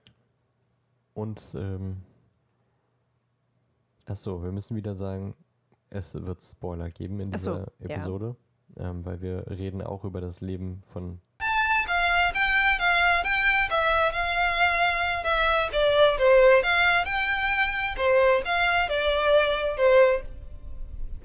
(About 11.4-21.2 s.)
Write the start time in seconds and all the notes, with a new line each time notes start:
11.40 A5
11.87 F5
12.34 G5
12.79 F5
13.23 G5
13.70 E5
14.12 F5
15.23 E5
15.72 D5
16.18 C5
16.63 F5
17.05 G5
17.97 C5
18.44 F5
18.89 D5
19.76 C5